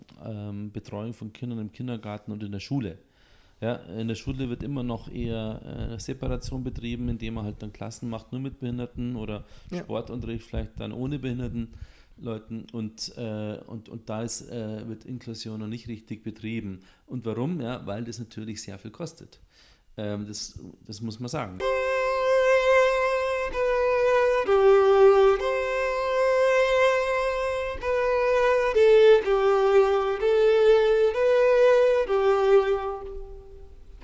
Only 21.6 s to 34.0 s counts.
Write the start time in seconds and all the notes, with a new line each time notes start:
21.60 C5
23.53 B4
24.45 G4
25.39 C5
27.81 B4
28.74 A4
29.24 G4
30.20 A4
31.13 B4
32.06 G4